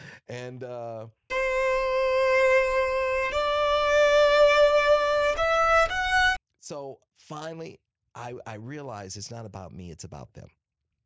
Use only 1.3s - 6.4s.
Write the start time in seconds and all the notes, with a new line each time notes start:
1.30 C5
3.32 D5
5.37 E5
5.89 F#5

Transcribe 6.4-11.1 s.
so finally, I, I realized it's not about me, it's about them.